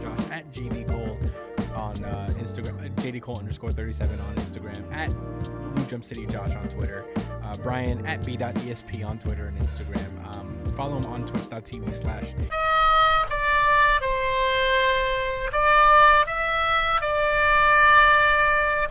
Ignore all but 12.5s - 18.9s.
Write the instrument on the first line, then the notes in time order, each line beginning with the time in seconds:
oboe
12.50 D#5
13.29 D5
14.01 C5
15.52 D5
16.26 E5
17.00 D5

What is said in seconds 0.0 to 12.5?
Josh at JD Cole on uh, Instagram. uh, JD Cole underscore thirty seven on Instagram. At Blue Jump City Josh on Twitter. Uh, Brian at b.esp on Twitter and Instagram. Um, follow him on twitch.tv slash